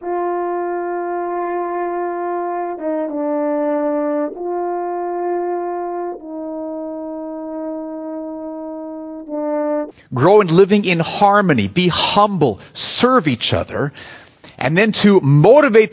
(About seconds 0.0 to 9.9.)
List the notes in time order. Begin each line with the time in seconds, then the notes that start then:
0.01 F4
2.78 D#4
3.09 D4
4.35 F4
6.19 D#4
9.26 D4